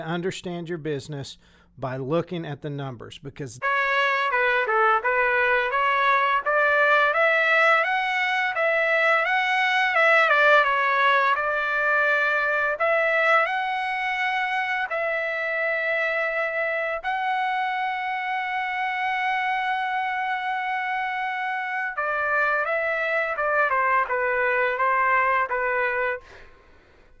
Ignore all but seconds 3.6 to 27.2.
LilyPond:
\new Staff \with { instrumentName = "trumpet" } { \time 4/4 \tempo 4 = 85 cis''4 b'8 a'8 b'4 cis''4 | d''4 e''4 fis''4 e''4 | fis''4 e''8 d''8 cis''4 d''4~ | d''4 e''4 fis''2 |
e''2. fis''4~ | fis''1~ | fis''2 d''4 e''4 | d''8 c''8 b'4 c''4 b'4 | }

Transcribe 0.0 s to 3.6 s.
understand your business by looking at the numbers because